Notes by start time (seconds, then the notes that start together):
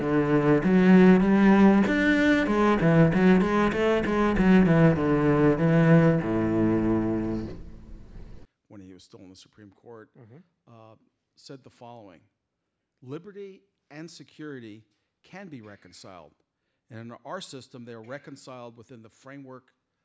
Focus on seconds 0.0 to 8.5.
0.00 D3
0.64 F#3
1.20 G3
1.87 D4
2.46 G#3
2.81 E3
3.13 F#3
3.41 G#3
3.72 A3
4.05 G#3
4.37 F#3
4.66 E3
4.96 D3
5.58 E3
6.21 A2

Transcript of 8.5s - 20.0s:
when he was still in the Supreme Court, uh, said the following Liberty and security can be reconciled. And in our system, they are reconciled within the framework